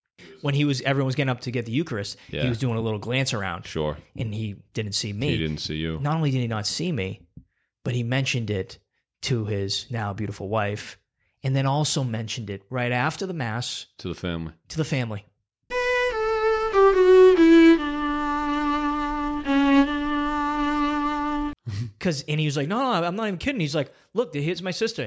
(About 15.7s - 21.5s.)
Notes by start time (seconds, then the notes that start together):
15.71 B4
16.11 A4
16.73 G4
16.93 F#4
17.37 E4
17.77 D4
19.45 C#4
19.85 D4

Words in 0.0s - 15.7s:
When he was, everyone was getting up to get the Eucharist. He was doing a little glance around, Sure. and he didn't see me. He didn't see you. Not only did he not see me, but he mentioned it to his now beautiful wife, and then also mentioned it right after the mass To the family. to the family.